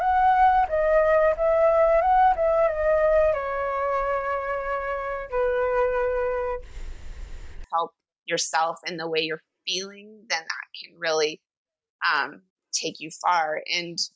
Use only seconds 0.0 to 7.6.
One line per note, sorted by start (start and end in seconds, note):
0.00 0.66 F#5
0.68 1.34 D#5
1.36 2.01 E5
2.01 2.34 F#5
2.35 2.68 E5
2.68 3.33 D#5
3.33 5.30 C#5
5.30 6.61 B4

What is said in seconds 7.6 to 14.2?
help yourself in the way you're feeling, then that can really um, take you far. And